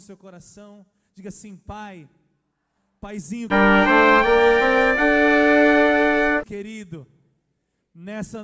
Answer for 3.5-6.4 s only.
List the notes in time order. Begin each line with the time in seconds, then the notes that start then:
3.50 G3 D4 A#4 G5
3.86 A3 C5
4.23 A#3 A#4 D5
4.60 C4
4.96 D4 A4 F#5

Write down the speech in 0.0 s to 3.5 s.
seu coração, diga assim: Pai, Paizinho